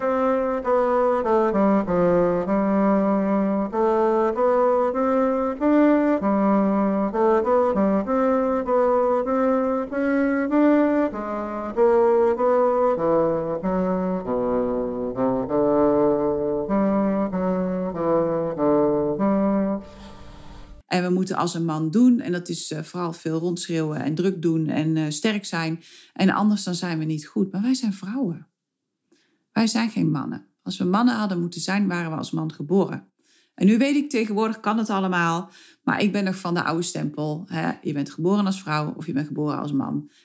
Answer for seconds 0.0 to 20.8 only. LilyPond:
\new Staff \with { instrumentName = "bassoon" } { \time 4/4 \tempo 4 = 97 c'4 b4 a8 g8 f4 | g2 a4 b4 | c'4 d'4 g4. a8 | b8 g8 c'4 b4 c'4 |
cis'4 d'4 gis4 ais4 | b4 e4 fis4 b,4~ | b,8 c8 d2 g4 | fis4 e4 d4 g4 | }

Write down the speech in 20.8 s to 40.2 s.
En we moeten als een man doen. En dat is uh, vooral veel rondschreeuwen en druk doen en uh, sterk zijn. En anders dan zijn we niet goed. Maar wij zijn vrouwen. Wij zijn geen mannen. Als we mannen hadden moeten zijn, waren we als man geboren. En nu weet ik tegenwoordig kan het allemaal. Maar ik ben nog van de oude stempel. Hè? Je bent geboren als vrouw of je bent geboren als man.